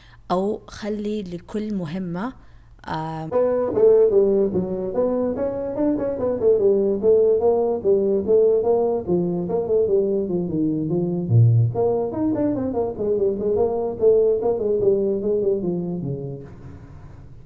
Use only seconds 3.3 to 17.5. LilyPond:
\new Staff \with { instrumentName = "tuba" } { \time 4/4 \tempo 4 = 146 b4 a4 g4 fis4 | b4 cis'4 d'8 cis'8 b8 a8 | g4 a4 ais4 g4 | a4 ais4 f4 ais8 a8 |
g4 f8 dis4 f4 ais,8~ | ais,8 ais4 dis'8 d'8 c'8 ais8 gis8 | g8 gis8 ais4 a4 ais8 gis8 | g4 gis8 g8 f4 cis4 | }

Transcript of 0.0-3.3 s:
أو خلي لكل مهمة